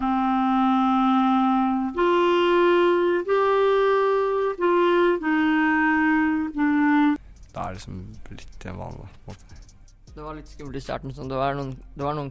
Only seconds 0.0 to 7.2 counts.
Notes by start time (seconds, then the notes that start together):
0.00 C4
1.94 F4
3.25 G4
4.57 F4
5.18 D#4
6.54 D4